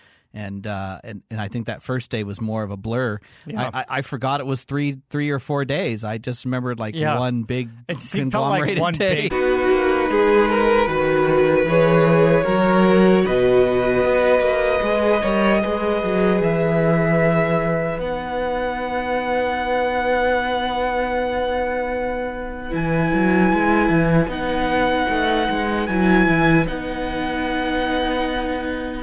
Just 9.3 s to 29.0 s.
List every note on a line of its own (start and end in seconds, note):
9.30 9.67 B3
9.30 10.87 D#4
9.30 10.09 F#4
9.30 11.68 B4
9.69 10.09 A#3
10.09 10.87 G#3
10.09 10.49 G#4
10.49 10.88 A#4
10.87 11.65 D#3
10.87 11.66 F#4
10.87 12.43 B4
11.65 12.44 E3
11.65 12.43 G#4
11.65 13.26 C#5
12.43 13.25 F#3
12.43 14.80 F#4
12.43 13.22 A#4
13.25 14.04 B2
13.25 15.21 B4
13.25 16.41 D#5
14.04 14.40 B3
14.40 14.79 A#3
14.82 15.21 G#3
14.82 15.22 G#4
15.21 15.63 G3
15.21 15.61 A#4
15.21 15.61 C#5
15.62 16.03 G#3
15.62 17.96 G#4
15.62 29.03 B4
16.03 16.41 F#3
16.41 17.98 E3
16.41 17.99 E5
17.96 22.72 B3
17.96 22.70 D#4
17.96 22.73 F#5
22.70 23.12 E3
22.70 24.28 E4
22.70 24.30 G#5
23.13 23.52 F#3
23.53 23.89 G#3
23.89 24.27 E3
24.27 25.06 B3
24.27 25.86 D#4
24.27 25.86 F#5
25.09 25.48 A3
25.49 25.89 G#3
25.86 26.27 F#3
25.86 26.66 E4
25.86 26.65 G#5
26.27 26.66 E3
26.66 29.03 B3
26.66 29.03 D#4
26.66 29.03 F#5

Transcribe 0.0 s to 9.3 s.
And uh, and and I think that first day was more of a blur. Yeah. I, I, I forgot it was three three or four days. I just remembered like Yeah. one big It felt like one day.